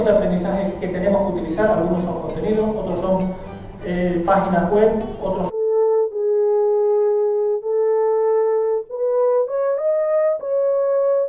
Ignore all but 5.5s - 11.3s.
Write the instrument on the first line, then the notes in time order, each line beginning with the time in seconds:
horn
5.50 A4
6.11 G#4
7.62 A4
8.89 B4
9.47 C#5
9.77 D#5
10.40 C#5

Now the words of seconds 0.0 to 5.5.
de aprendizaje que tenemos que utilizar, algunos son contenidos, otros son eh, páginas web, otros